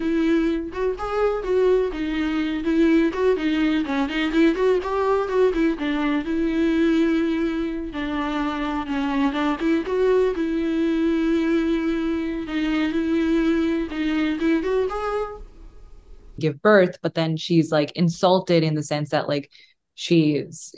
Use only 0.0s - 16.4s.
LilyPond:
\new Staff \with { instrumentName = "viola" } { \time 4/4 \tempo 4 = 125 e'4. fis'8 gis'4 fis'4 | dis'4. e'4 fis'8 dis'4 | cis'8 dis'8 e'8 fis'8 g'4 fis'8 e'8 | d'4 e'2.~ |
e'8 d'2 cis'4 d'8 | e'8 fis'4 e'2~ e'8~ | e'2 dis'4 e'4~ | e'4 dis'4 e'8 fis'8 gis'4 | }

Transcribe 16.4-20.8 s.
give birth but then she's like insulted in the sense that like she's